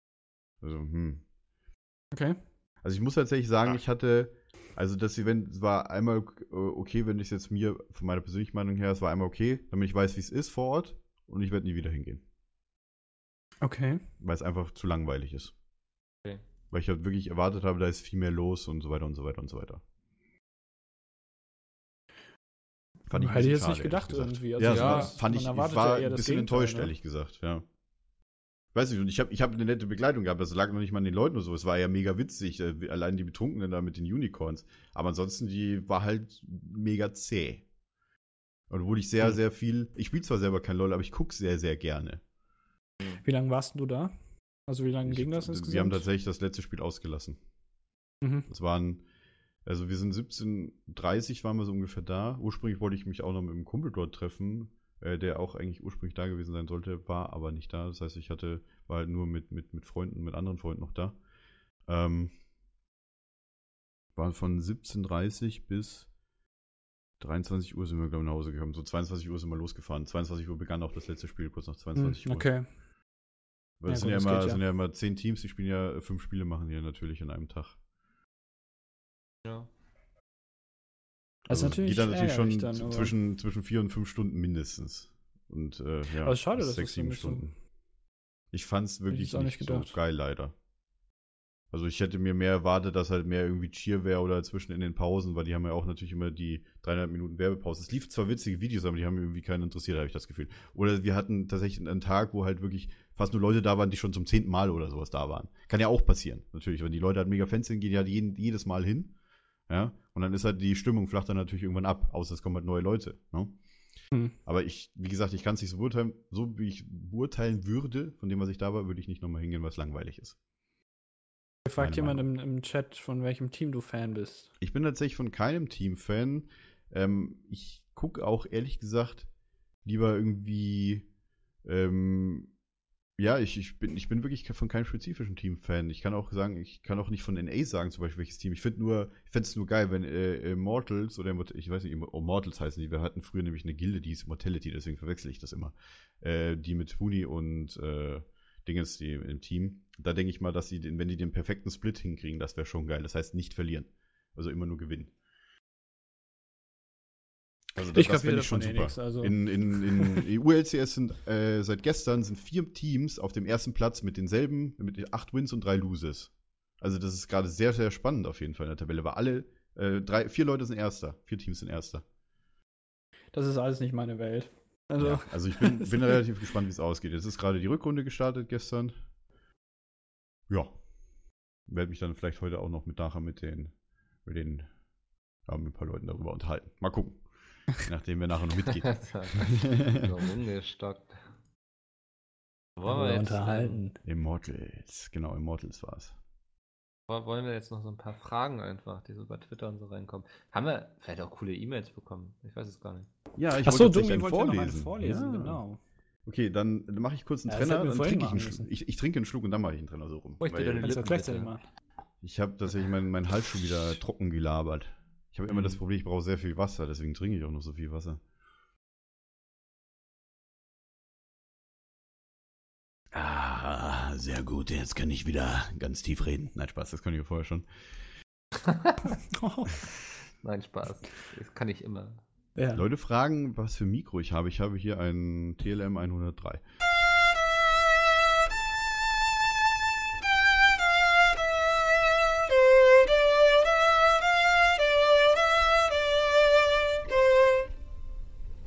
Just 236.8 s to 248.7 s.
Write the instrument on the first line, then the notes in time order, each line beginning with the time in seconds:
violin
236.80 F5
237.35 E5
238.50 A5
240.22 G5
240.78 F5
241.37 E5
242.49 C5
243.07 D5
243.64 E5
244.21 F5
244.78 D5
245.35 E5
245.90 D5
247.10 C5